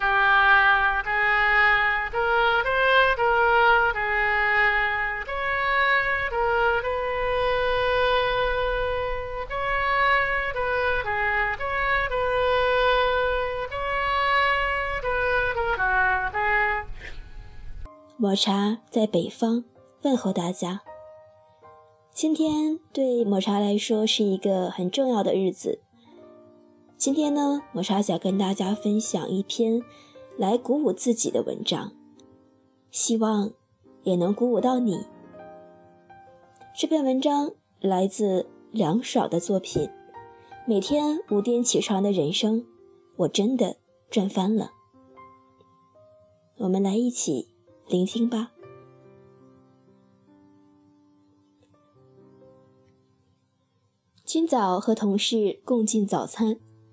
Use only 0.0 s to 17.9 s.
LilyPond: \new Staff \with { instrumentName = "oboe" } { \time 4/4 \tempo 4 = 114 g'2 gis'2 | ais'4 c''4 ais'4. gis'8~ | gis'2 cis''2 | ais'4 b'2.~ |
b'2 cis''2 | b'4 gis'4 cis''4 b'4~ | b'2 cis''2~ | cis''8 b'4 ais'8 fis'4 gis'4 | }